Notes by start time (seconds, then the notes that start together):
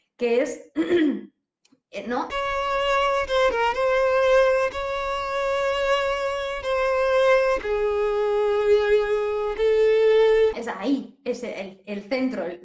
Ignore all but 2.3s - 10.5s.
2.30 C#5
3.27 C5
3.51 A#4
3.73 C5
4.71 C#5
6.62 C5
7.62 G#4
9.57 A4